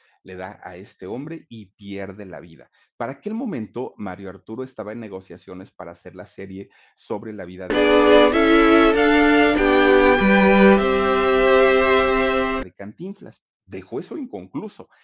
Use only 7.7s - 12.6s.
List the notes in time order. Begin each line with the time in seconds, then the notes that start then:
7.70 B3 D4 G#4 D5
8.32 C#4 E4 A4 E5
8.94 D4 F5
9.56 B3 G4 G5
10.16 G3 G4 B4
10.77 C4 C5 E5